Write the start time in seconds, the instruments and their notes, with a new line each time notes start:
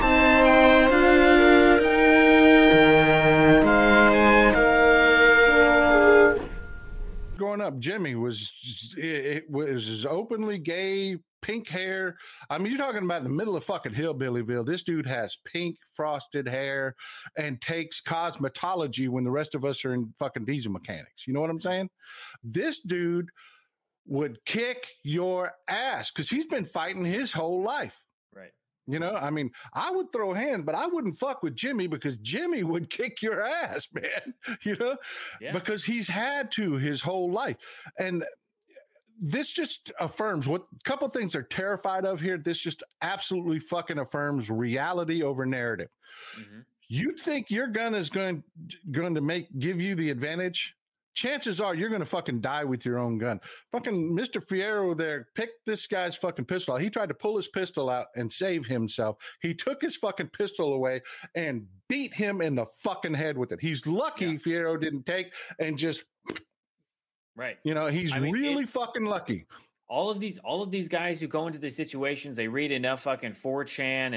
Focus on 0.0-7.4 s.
0.00 cello C4, horn D#4, viola C5, oboe A5
0.44 oboe G5
0.90 cello D4, horn F4, oboe F5
1.37 viola A#4
1.79 cello D#4, horn D#4, oboe G5
2.72 cello D#3
3.62 cello G#3, viola C5, oboe F5
4.12 oboe G#5
4.54 cello A#3, viola A#4, oboe F5
5.46 horn D4
5.90 viola G#4